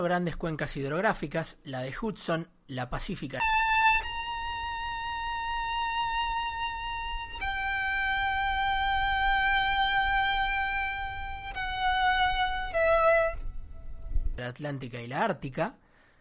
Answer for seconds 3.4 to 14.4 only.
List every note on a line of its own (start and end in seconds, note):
3.40 4.01 A5
4.02 7.39 A#5
7.40 11.53 G5
11.54 12.73 F#5
12.73 13.34 E5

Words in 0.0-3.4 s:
grandes cuencas hidrográficas, la de Hudson, la Pacífica,